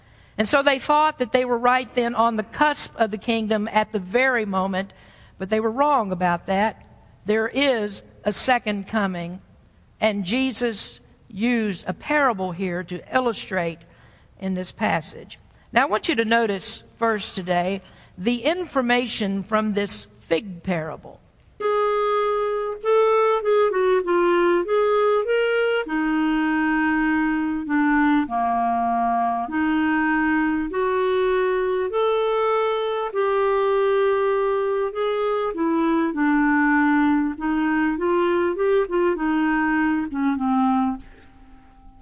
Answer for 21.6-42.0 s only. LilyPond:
\new Staff \with { instrumentName = "clarinet" } { \time 4/4 \tempo 4 = 99 gis'2 a'4 gis'8 fis'8 | f'4 gis'4 ais'4 dis'4~ | dis'2 d'4 ais4~ | ais4 dis'2 fis'4~ |
fis'4 a'2 g'4~ | g'2 gis'4 e'4 | d'2 dis'4 f'4 | g'8 f'8 dis'4. cis'8 c'4 | }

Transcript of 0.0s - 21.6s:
And so they thought that they were right then on the cusp of the kingdom at the very moment, but they were wrong about that. There is a second coming, and Jesus used a parable here to illustrate in this passage. Now, I want you to notice first today the information from this fig parable.